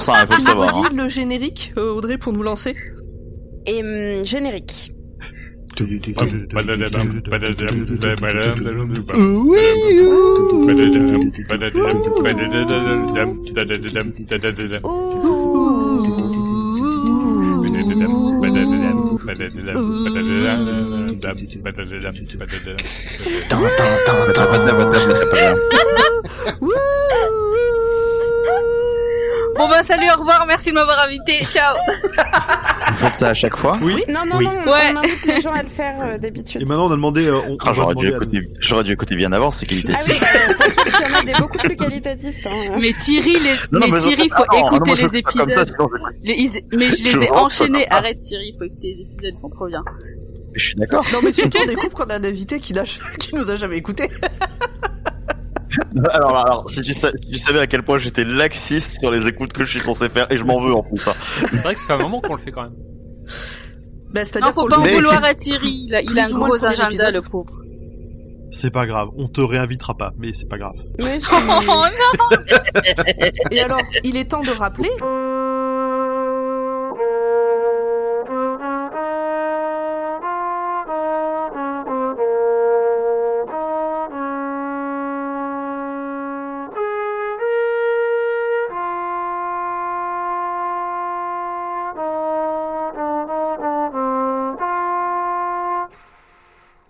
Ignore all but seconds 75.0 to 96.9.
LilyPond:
\new Staff \with { instrumentName = "trombone" } { \time 4/4 \tempo 4 = 92 c'2. ais4~ | ais4 c'8 cis'8 dis'2 | f'4 dis'4 cis'8 c'8 ais4~ | ais4 dis'4 cis'2~ |
cis'2 gis'4 ais'4~ | ais'4 f'2.~ | f'2 dis'4. d'8 | dis'8 d'8 c'4 f'2 | }